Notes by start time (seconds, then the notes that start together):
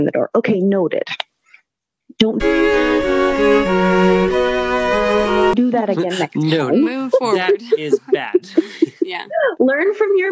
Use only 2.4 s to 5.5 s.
2.40 C#4 E4 G#4 C#5
2.71 B3 D#4
3.03 A#3 C#4 F#4
3.35 G#3 G#4
3.64 F#3 F#4 A#4
4.28 B3 B4 D#5
4.91 G#3 G#4
5.24 F#4 A#4